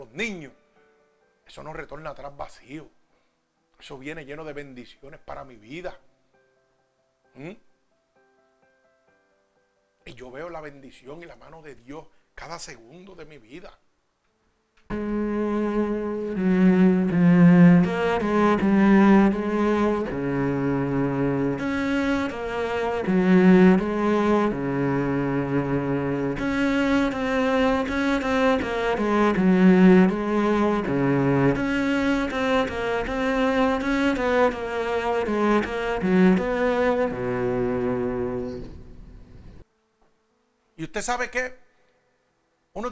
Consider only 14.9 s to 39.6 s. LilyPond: \new Staff \with { instrumentName = "cello" } { \time 4/4 \tempo 4 = 81 gis2 fis4 f4 | ais8 gis8 g4 gis4 cis4~ | cis4 cis'4 ais4 fis4 | gis4 cis2~ cis8 cis'8~ |
cis'8 c'4 cis'8 c'8 ais8 gis8 fis8~ | fis8 gis4 cis4 cis'4 c'8 | ais8 c'4 cis'8 b8 ais4 gis8 | ais8 fis8 b4 b,2 | }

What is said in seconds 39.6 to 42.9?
Y usted sabe que uno